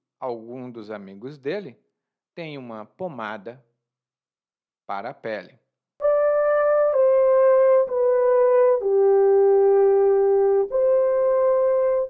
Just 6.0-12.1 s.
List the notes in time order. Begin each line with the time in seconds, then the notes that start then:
6.00 D5
6.93 C5
7.87 B4
8.80 G4
10.70 C5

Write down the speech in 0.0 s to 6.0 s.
algum dos amigos dele tem uma pomada para a pele,